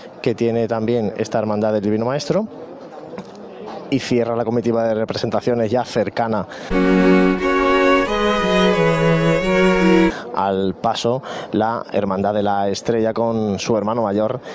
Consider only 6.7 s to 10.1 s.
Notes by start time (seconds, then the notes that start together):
6.70 F#3 A#3 C#4 F#4
7.38 A#3 C#4 F#4 C#5
8.04 G#3 G#4 B4 D#5
8.42 F#3
8.73 E3 C#5
9.40 F#3 F#4 A#4
9.80 E4